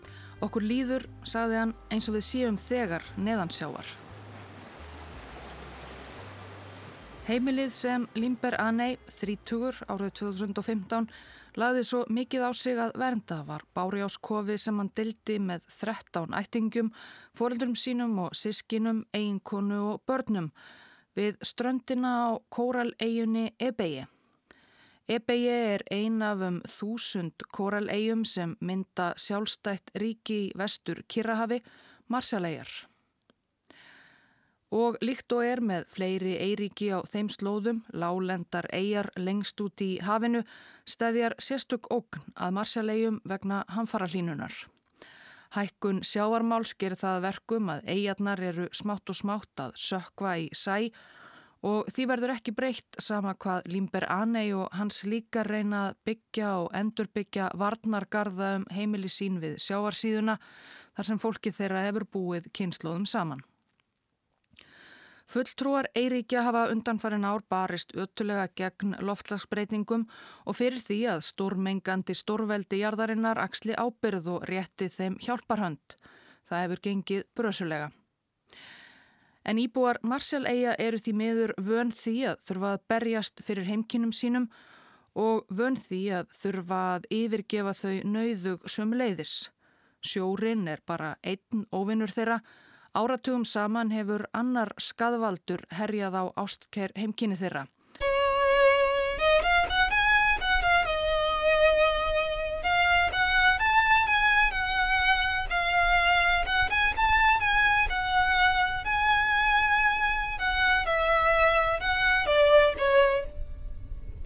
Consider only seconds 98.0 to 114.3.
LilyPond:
\new Staff \with { instrumentName = "violin" } { \time 4/4 \tempo 4 = 126 cis''2~ cis''8 dis''8 f''8 fis''8 | gis''4 fis''8 f''8 dis''2~ | dis''4.~ dis''16 f''4 fis''4 a''16~ | a''8. gis''4 fis''2 f''16~ |
f''4.~ f''16 fis''8 gis''8 a''4 gis''16~ | gis''8. fis''2 gis''4~ gis''16~ | gis''2 fis''4 e''4~ | e''4 fis''4 d''4 cis''4 | }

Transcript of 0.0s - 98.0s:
Okkur líður, sagði hann, eins og við séum þegar neðansjávar. Heimilið sem Limber Anei, 30 árið 2015, laði svo mikið á sig að vernda var Bárjáskofi sem hann dildi með 13 ættingum, fóreldurum sínum og sískinum, eiginkonu og börnum við ströndina á kóraleigunni Ebegi. Ebegi er ein af um þúsund kóralegjum sem mynda sjálfstætt ríki í vestur Kirrahafi, Marsalegjar. Og líkt og er með fleiri eiríki á þeim slóðum, lálendar eigjar lengst út í hafinu, stæðjar sérstök ógn að Marsalegjum vegna hamfara hlínunar. Hækkun sjávarmáls ger það verkum að eigjarnar eru smátt og smátt að sökva í sæ og því verður ekki breytt sama hvað Límber Anei og hans líka reyna að byggja og endurbyggja varnargarða um heimili sín við sjáarsíðuna þar sem fólki þeirra hefur búið kynnslóðum saman. Fulltrúar Eiríkja hafa undanfarin ár barist öttulega gegn loftlagsbreytingum og fyrir því að stórmengandi stórveldi jarðarinnar axli ábyrð og rétti þeim hjálparhönd. Það hefur gengið brösulega. En íbúar Marseille-eia eru því miður vön því að þurfa að berjast fyrir heimkinnum sínum og vön því að þurfa að yfirgefa þau nauðug sömuleiðis. Sjórin er bara einn óvinnur þeirra. Áratugum saman hefur annar skadvaldur herjað á ástker heimkinni þeirra.